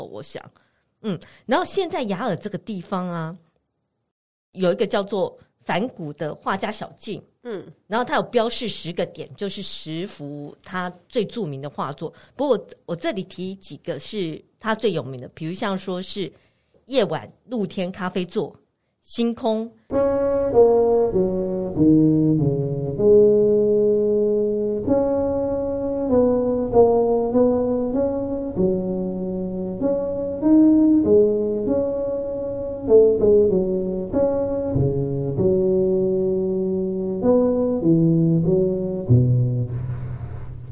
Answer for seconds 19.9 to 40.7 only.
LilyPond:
\new Staff \with { instrumentName = "tuba" } { \time 4/4 \tempo 4 = 97 cis'4 ais4 fis4 dis4 | cis4 gis2. | cis'2 b4 ais4 | b4 cis'4 fis2 |
cis'4 dis'4 gis4 cis'4~ | cis'4 a8 gis8 fis4 cis'4 | cis4 fis2. | b4 e4 fis4 b,4 | }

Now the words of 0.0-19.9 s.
我想，嗯，然后现在雅尔这个地方啊。有一个叫做梵谷的画家小径，嗯，然后他有标示十个点，就是十幅他最著名的画作。不过我我这里提几个是他最有名的，比如像说是夜晚露天咖啡座、星空